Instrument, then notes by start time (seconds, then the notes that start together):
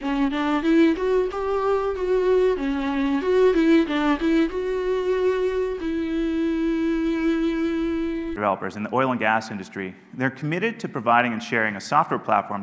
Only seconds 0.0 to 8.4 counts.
viola
0.01 C#4
0.31 D4
0.62 E4
0.96 F#4
1.31 G4
1.95 F#4
2.57 C#4
3.21 F#4
3.54 E4
3.86 D4
4.20 E4
4.49 F#4
5.80 E4